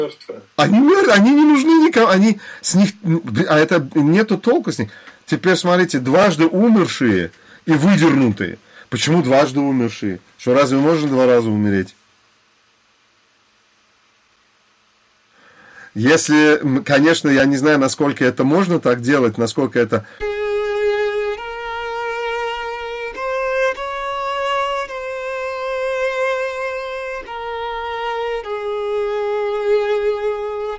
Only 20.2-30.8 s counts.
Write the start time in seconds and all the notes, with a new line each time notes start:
20.20 G#4
21.37 A#4
23.15 C5
23.75 C#5
24.87 C5
27.26 A#4
28.43 G#4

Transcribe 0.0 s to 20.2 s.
они мертвые, они не нужны никому, они с них, а это нету толку с них. Теперь смотрите, дважды умершие и выдернутые. Почему дважды умершие? Что разве можно два раза умереть? Если, конечно, я не знаю, насколько это можно так делать, насколько это